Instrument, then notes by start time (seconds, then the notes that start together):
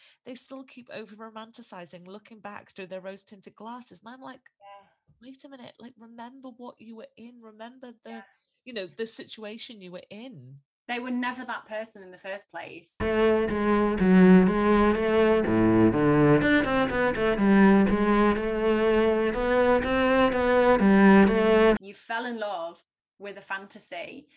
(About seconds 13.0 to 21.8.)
cello
13.00 A3
13.49 G#3
14.00 F#3
14.47 G#3
14.95 A3
15.46 A2
15.92 D3
16.41 D4
16.64 C4
16.90 B3
17.15 A3
17.37 G3
17.89 G#3
18.36 A3
19.33 B3
19.83 C4
20.32 B3
20.79 G3
21.27 A3